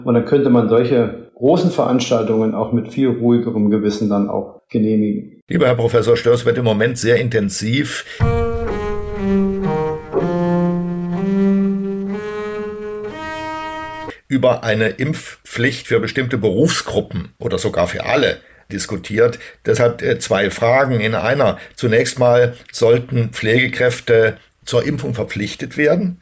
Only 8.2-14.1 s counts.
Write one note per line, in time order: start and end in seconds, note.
8.20 8.67 A#3
8.69 9.17 G#3
9.17 9.65 G3
9.65 10.14 D#3
10.20 11.16 F3
11.16 12.12 G3
12.12 13.10 G#3
13.10 14.09 D#4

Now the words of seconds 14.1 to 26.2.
über eine Impfpflicht für bestimmte Berufsgruppen oder sogar für alle diskutiert. Deshalb äh, zwei Fragen in einer. Zunächst mal sollten Pflegekräfte zur Impfung verpflichtet werden?